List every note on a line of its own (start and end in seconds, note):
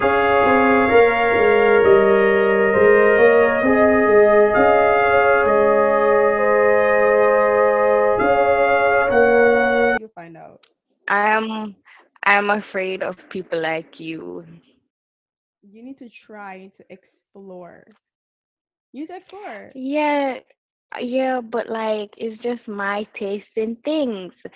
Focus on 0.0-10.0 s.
0.00 0.45 C#4
0.00 0.89 G#4
0.00 2.73 C#5
0.00 1.83 F5
0.45 0.90 C4
0.89 1.36 A#3
0.89 3.61 A#4
1.37 1.82 G#3
1.83 2.74 G3
1.83 4.53 D#5
2.73 3.17 G#3
2.73 3.17 C5
3.17 3.62 A#3
3.17 3.63 C#5
3.62 4.06 C4
3.62 9.08 G#4
3.62 5.01 D#5
4.06 4.52 G#3
4.53 5.44 C#4
4.53 5.44 F5
5.02 6.37 C#5
5.44 8.17 G#3
5.44 8.18 D#5
6.37 8.19 C5
8.18 9.09 C#4
8.18 9.98 C#5
8.18 9.09 F5
9.08 9.98 A#3
9.08 9.98 A#4
9.08 9.98 F#5